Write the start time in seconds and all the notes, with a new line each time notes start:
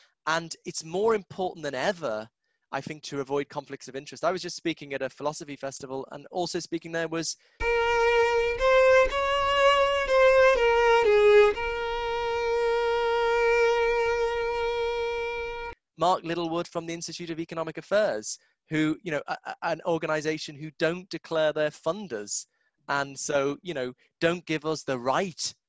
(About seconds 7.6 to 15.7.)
7.60 A#4
8.58 C5
9.10 C#5
10.07 C5
10.56 A#4
11.04 G#4
11.54 A#4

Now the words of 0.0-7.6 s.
and it's more important than ever I think, to avoid conflicts of interest. I was just speaking at a philosophy festival, and also speaking there was